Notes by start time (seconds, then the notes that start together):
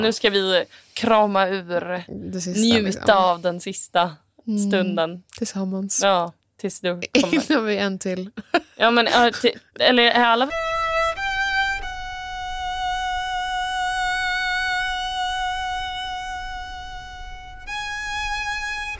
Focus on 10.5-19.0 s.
10.50 E5
11.16 G5
11.82 F#5
17.66 G#5